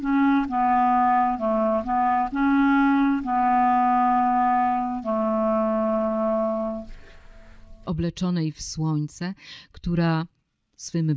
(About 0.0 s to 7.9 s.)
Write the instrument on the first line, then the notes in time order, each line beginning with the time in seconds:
clarinet
0.00 C#4
0.48 B3
1.38 A3
1.83 B3
2.31 C#4
3.23 B3
5.02 A3